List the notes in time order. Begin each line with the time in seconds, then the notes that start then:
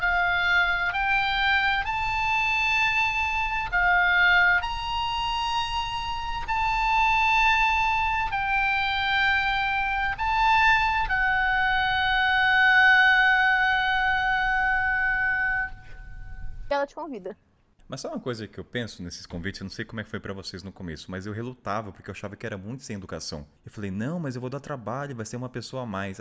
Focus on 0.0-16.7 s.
0.00 F5
0.93 G5
1.85 A5
3.71 F5
4.62 A#5
6.47 A5
8.31 G5
10.18 A5
11.09 F#5